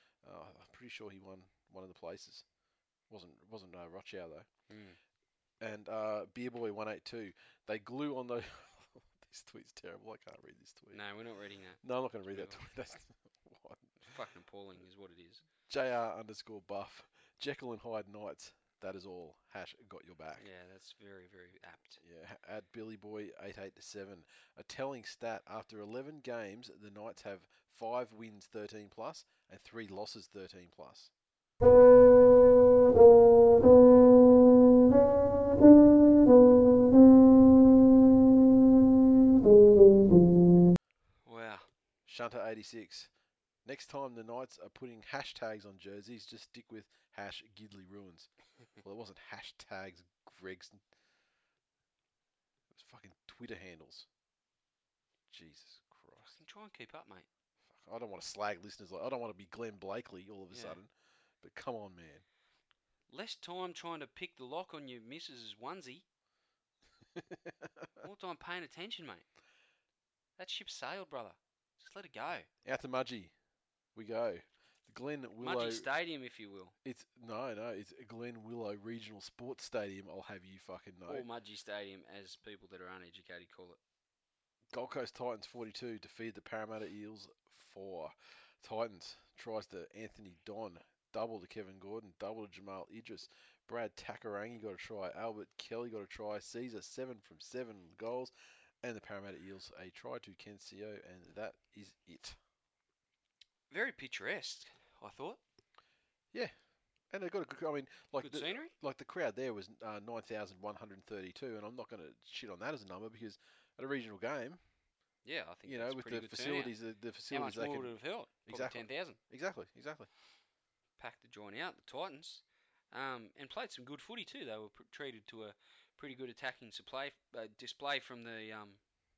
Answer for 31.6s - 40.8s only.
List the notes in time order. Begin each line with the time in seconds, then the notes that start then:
31.61 B3
32.95 A#3
33.62 B3
34.90 C#4
35.60 D4
36.26 B3
36.92 C4
39.44 G#3
39.76 G3
40.10 F3